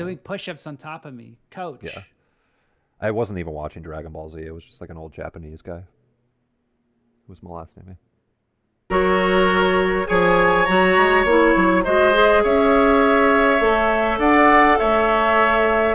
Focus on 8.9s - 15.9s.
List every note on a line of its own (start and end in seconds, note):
8.90 10.08 F#3
8.90 10.06 F#4
8.90 10.07 A#4
8.90 10.07 C#5
10.06 10.68 F3
10.06 10.65 G#4
10.06 11.84 C#5
10.06 10.65 G#5
10.65 10.97 F#3
10.65 11.26 F#4
10.65 11.23 A#5
10.97 11.24 G#3
11.24 11.54 A#3
11.24 11.84 E4
11.24 11.83 C#5
11.56 11.85 F#3
11.84 12.43 G#3
11.84 12.12 F#4
11.84 12.42 C5
11.84 12.43 D#5
12.12 13.59 G#4
12.43 13.60 C#4
12.43 14.19 C#5
12.43 14.19 E5
13.59 14.18 A3
13.59 15.94 A4
14.18 14.77 D4
14.18 14.78 D5
14.18 14.78 F#5
14.78 15.95 A3
14.78 15.95 C#5
14.78 15.95 E5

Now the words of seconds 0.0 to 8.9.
doing push-ups on top of me, coach. Yeah. I wasn't even watching Dragon Ball Z. It was just like an old Japanese guy who was molesting me.